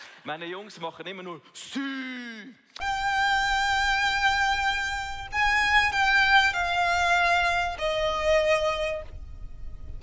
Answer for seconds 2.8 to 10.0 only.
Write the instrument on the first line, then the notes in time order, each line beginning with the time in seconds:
violin
2.80 G5
5.32 G#5
5.92 G5
6.53 F5
7.78 D#5